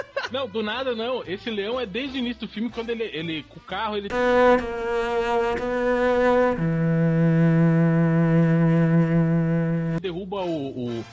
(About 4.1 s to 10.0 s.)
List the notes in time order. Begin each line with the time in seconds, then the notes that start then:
4.10 B3
4.59 A#3
5.58 B3
6.57 E3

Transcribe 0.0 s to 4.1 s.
Não, do nada não. Esse leão é desde o início do filme, quando ele, ele com o carro, ele